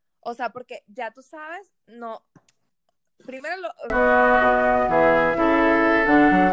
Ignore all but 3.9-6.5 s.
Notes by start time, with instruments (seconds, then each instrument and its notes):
3.90 bassoon B3, clarinet B3, oboe F#4, flute D#5
4.40 bassoon B2
4.88 bassoon E3, oboe G#4, flute E5
5.34 bassoon C#3, clarinet E4, oboe A4
6.04 bassoon D3, clarinet D4, flute F#5
6.31 bassoon F#3